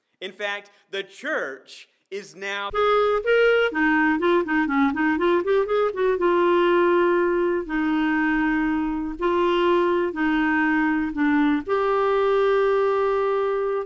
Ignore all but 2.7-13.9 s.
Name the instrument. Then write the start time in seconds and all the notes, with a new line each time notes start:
clarinet
2.72 G#4
3.23 A#4
3.71 D#4
4.19 F4
4.44 D#4
4.67 C#4
4.93 D#4
5.18 F4
5.44 G4
5.66 G#4
5.93 F#4
6.18 F4
7.66 D#4
9.19 F4
10.12 D#4
11.13 D4
11.66 G4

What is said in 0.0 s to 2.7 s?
In fact, the church is now